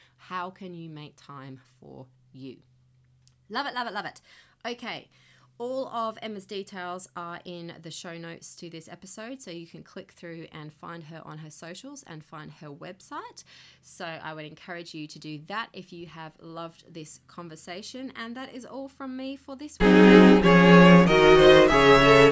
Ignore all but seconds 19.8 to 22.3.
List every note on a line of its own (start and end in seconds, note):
19.80 20.41 F#3
19.80 20.43 C4
19.80 20.41 D#4
19.80 20.42 G#4
20.41 21.06 F3
20.41 21.06 C#4
20.41 21.04 G#4
20.41 21.06 C#5
21.06 21.70 D#3
21.06 21.69 F#4
21.06 21.37 A#4
21.06 21.67 D#5
21.37 21.69 C5
21.67 22.32 C#3
21.67 22.01 G#4
21.67 22.32 C#5
21.67 22.30 E5
22.02 22.32 A4